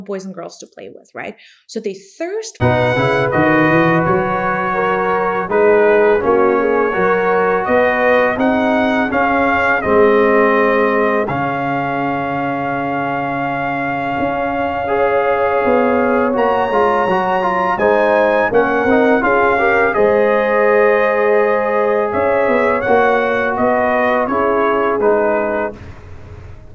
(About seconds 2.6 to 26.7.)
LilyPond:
<<
  \new Staff \with { instrumentName = "trumpet" } { \time 4/4 \tempo 4 = 83 fis''4 dis''4 cis''2 | b'4 cis''2 dis''4 | fis''4 f''4 dis''2 | f''1~ |
f''2. ais''4~ | ais''4 gis''4 fis''4 f''4 | dis''2. e''4 | fis''4 dis''4 cis''4 b'4 | }
  \new Staff \with { instrumentName = "horn" } { \time 4/4 b'2. ais'4 | gis'4 fis'8 gis'8 ais'4 b'4 | gis'1~ | gis'1~ |
gis'4 cis''2.~ | cis''4 c''4 ais'4 gis'8 ais'8 | c''2. cis''4~ | cis''4 b'4 gis'2 | }
  \new Staff \with { instrumentName = "trombone" } { \time 4/4 dis'8 e'8 fis'2. | dis'4 cis'4 fis'2 | dis'4 cis'4 c'2 | cis'1~ |
cis'4 gis'2 fis'8 f'8 | fis'8 f'8 dis'4 cis'8 dis'8 f'8 g'8 | gis'1 | fis'2 e'4 dis'4 | }
  \new Staff \with { instrumentName = "tuba" } { \time 4/4 b,8 cis8 dis8 e8 fis2 | gis4 ais4 fis4 b4 | c'4 cis'4 gis2 | cis1 |
cis'2 b4 ais8 gis8 | fis4 gis4 ais8 c'8 cis'4 | gis2. cis'8 b8 | ais4 b4 cis'4 gis4 | }
>>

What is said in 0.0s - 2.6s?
boys and girls to play with, right? So they thirst